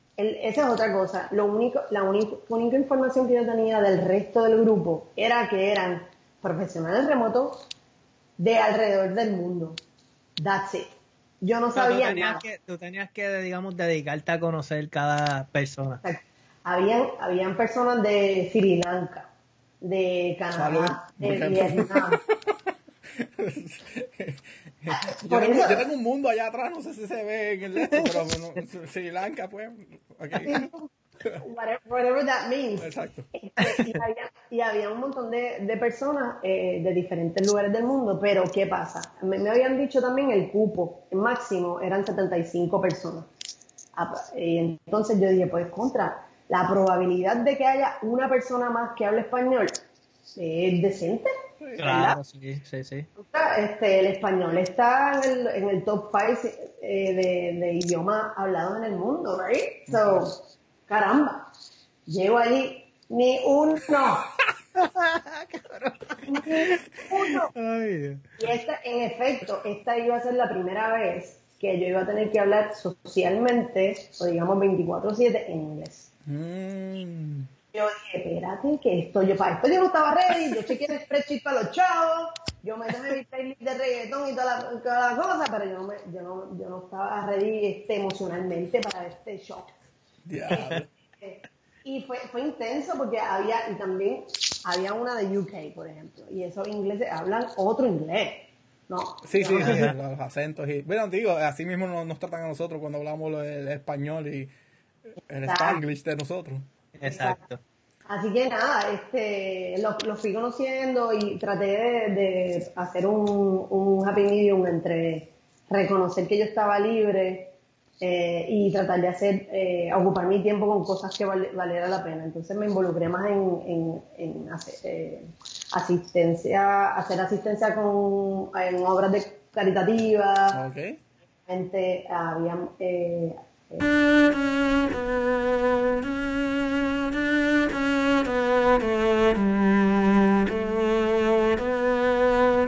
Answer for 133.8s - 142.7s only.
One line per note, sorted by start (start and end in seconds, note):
133.80 134.33 D4
134.33 134.88 C#4
134.93 136.03 B3
136.03 137.12 C#4
137.12 137.68 D4
137.72 138.25 C#4
138.25 138.81 B3
138.81 139.36 A3
139.36 140.47 G3
140.49 141.58 A3
141.58 142.67 B3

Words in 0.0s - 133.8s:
el- esa es otra cosa, lo único, la única información que yo tenía del resto del grupo era que eran profesionales remotos de alrededor del mundo. That's it. Yo no O sea, tú sabía tenías nada. que, tú tenías que, digamos, dedicarte a conocer cada persona. Habían, habían personas de Sri Lanka, de Salud, Canadá, de. Vietnam. yo, tengo, eso- yo tengo un mundo allá atrás, no sé si se ve en el esto, pero bueno, Sri Lanka, pues. ok. Whatever, whatever that means. Exacto. Este, y, había, y había un montón de, de personas eh, de diferentes lugares del mundo, pero ¿qué pasa? Me, me habían dicho también el cupo, el máximo eran 75 personas. Ah, Y entonces yo dije, pues contra, la probabilidad de que haya una persona más que hable español es decente. Claro, sí, sí, sí. Este, el español está en el, en el top 5 de, de idiomas hablados en el mundo, right? So, caramba, llego allí, ni uno, ni uno. Ay. Y esta, en efecto, esta iba a ser la primera vez que yo iba a tener que hablar socialmente, o digamos 24-7, en inglés. Mm. Yo dije, espérate, que esto, yo para esto yo no estaba ready, yo chequeé el spreadsheet para los chavos, yo me tomé mi playlist de reggaetón y toda la, toda la cosa, pero yo no, me, yo no, yo no estaba ready este, emocionalmente para este. Diablo. Eh, Y fue, fue intenso porque había, y también había una de UK, por ejemplo, y esos ingleses hablan otro inglés, ¿no? Sí, sí, sí, los acentos. Y, bueno, digo, así mismo nos, nos tratan a nosotros cuando hablamos el español y el Exacto. spanglish de nosotros. Exacto. Así que nada, este, lo, lo fui conociendo y traté de, de hacer un, un happy medium entre reconocer que yo estaba libre eh, y tratar de hacer, eh, ocupar mi tiempo con cosas que valiera la pena. Entonces me involucré más en, en, en hacer, eh, asistencia, hacer asistencia con, en obras de caritativas, Ok. gente, había eh,